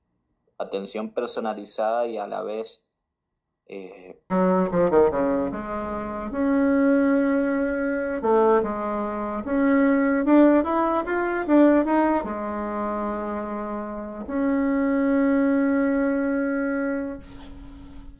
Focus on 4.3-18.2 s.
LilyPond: \new Staff \with { instrumentName = "bassoon" } { \time 4/4 \tempo 4 = 149 fis4 f8 dis8 cis4 gis4~ | gis4 cis'2.~ | cis'4.~ cis'16 a4 gis4~ gis16~ | gis8. cis'2 d'4 e'16~ |
e'8. f'4 d'4 dis'4 gis16~ | gis1~ | gis8. cis'2.~ cis'16~ | cis'1 | }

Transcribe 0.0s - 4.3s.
atención personalizada y a la vez eh,